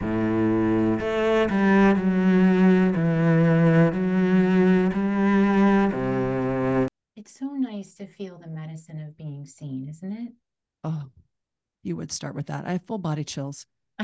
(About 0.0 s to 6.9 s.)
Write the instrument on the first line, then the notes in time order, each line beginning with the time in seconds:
cello
0.01 A2
1.00 A3
1.50 G3
1.95 F#3
2.95 E3
3.92 F#3
4.93 G3
5.92 C3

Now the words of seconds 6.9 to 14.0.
It's so nice to feel the medicine of being seen, isn't it? Oh, you would start with that. I have full body chills.